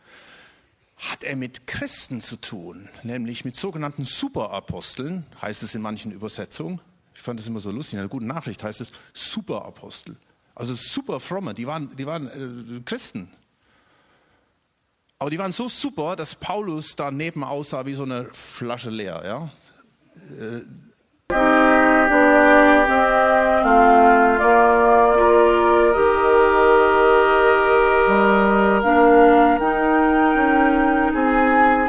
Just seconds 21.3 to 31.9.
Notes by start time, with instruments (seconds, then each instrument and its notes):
21.30 bassoon C4, clarinet D#4, oboe G4, flute D#5
22.07 bassoon B3, clarinet D4, flute D5
22.86 clarinet C4, bassoon C4, flute D#5
23.63 bassoon A3, oboe F4, flute F5
24.38 clarinet A#3, bassoon A#3, flute D5
25.16 clarinet F4, oboe A#4
25.92 bassoon D#3, clarinet G4, flute D#5
28.06 bassoon G3
28.81 bassoon A#3, clarinet D4, flute F5
29.59 bassoon D#4, clarinet D#4, flute G5
30.34 bassoon C#4
31.13 bassoon C4, oboe G#4, flute G#5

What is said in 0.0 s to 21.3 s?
hat er mit Christen zu tun, nämlich mit sogenannten Superaposteln, heißt es in manchen Übersetzungen. Ich fand das immer so lustig. In einer guten Nachricht heißt es Superapostel. Also super fromme, die waren, die waren äh, Christen. Aber die waren so super, dass Paulus daneben aussah wie so eine Flasche leer. Ja? Äh,